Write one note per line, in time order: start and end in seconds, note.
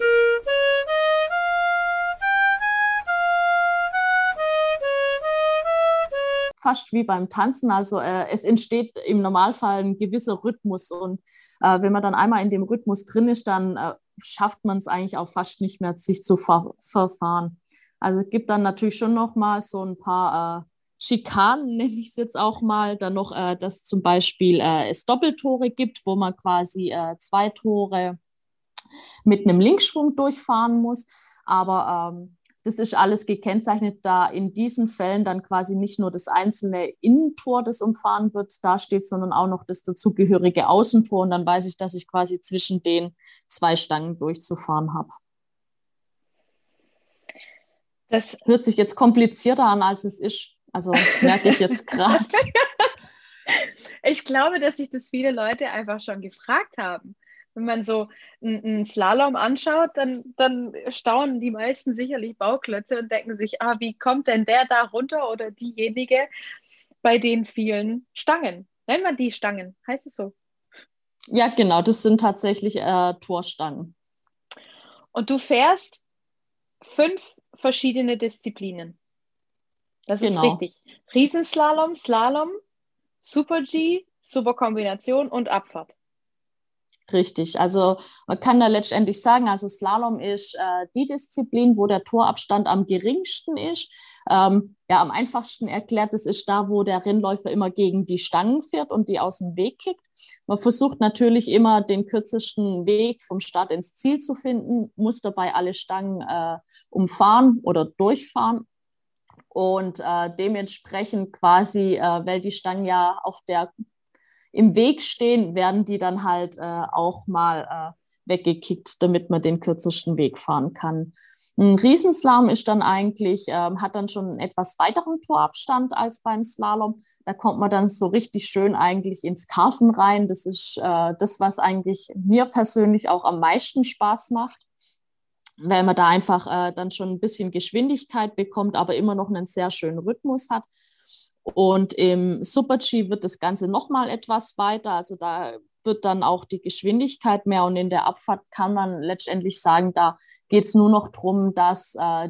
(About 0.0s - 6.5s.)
0.00 0.41 A#4
0.46 0.86 C#5
0.86 1.29 D#5
1.29 2.16 F5
2.20 2.59 G5
2.59 3.02 G#5
3.06 3.91 F5
3.91 4.35 F#5
4.35 4.79 D#5
4.80 5.21 C#5
5.21 5.63 D#5
5.63 6.07 E5
6.11 6.51 C#5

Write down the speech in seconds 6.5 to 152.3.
fast wie beim Tanzen. Also äh, es entsteht im Normalfall ein gewisser Rhythmus. Und äh, wenn man dann einmal in dem Rhythmus drin ist, dann äh, schafft man es eigentlich auch fast nicht mehr, sich zu ver verfahren. Also es gibt dann natürlich schon noch mal so ein paar äh, Schikanen, nenne ich es jetzt auch mal. Dann noch, äh, dass zum Beispiel äh, es Doppeltore gibt, wo man quasi äh, zwei Tore mit einem Linksschwung durchfahren muss. Aber ähm, das ist alles gekennzeichnet, da in diesen Fällen dann quasi nicht nur das einzelne Innentor, das umfahren wird, da steht, sondern auch noch das dazugehörige Außentor. Und dann weiß ich, dass ich quasi zwischen den zwei Stangen durchzufahren habe. Das hört sich jetzt komplizierter an, als es ist. Also merke ich jetzt gerade. ich glaube, dass sich das viele Leute einfach schon gefragt haben. Wenn man so einen Slalom anschaut, dann, dann staunen die meisten sicherlich Bauklötze und denken sich, ah, wie kommt denn der da runter oder diejenige bei den vielen Stangen? Nennen wir die Stangen, heißt es so? Ja, genau, das sind tatsächlich äh, Torstangen. Und du fährst fünf verschiedene Disziplinen. Das genau. ist richtig. Riesenslalom, Slalom, Super G, Superkombination und Abfahrt. Richtig, also man kann da letztendlich sagen, also Slalom ist äh, die Disziplin, wo der Torabstand am geringsten ist. Ähm, ja, am einfachsten erklärt, es ist da, wo der Rennläufer immer gegen die Stangen fährt und die aus dem Weg kickt. Man versucht natürlich immer den kürzesten Weg vom Start ins Ziel zu finden, muss dabei alle Stangen äh, umfahren oder durchfahren. Und äh, dementsprechend quasi, äh, weil die Stangen ja auf der im Weg stehen, werden die dann halt äh, auch mal äh, weggekickt, damit man den kürzesten Weg fahren kann. Ein Riesenslalom ist dann eigentlich, ähm, hat dann schon einen etwas weiteren Torabstand als beim Slalom. Da kommt man dann so richtig schön eigentlich ins Karfen rein. Das ist äh, das, was eigentlich mir persönlich auch am meisten Spaß macht, weil man da einfach äh, dann schon ein bisschen Geschwindigkeit bekommt, aber immer noch einen sehr schönen Rhythmus hat. Und im Super-G wird das Ganze nochmal etwas weiter. Also da wird dann auch die Geschwindigkeit mehr. Und in der Abfahrt kann man letztendlich sagen, da geht es nur noch darum, dass äh,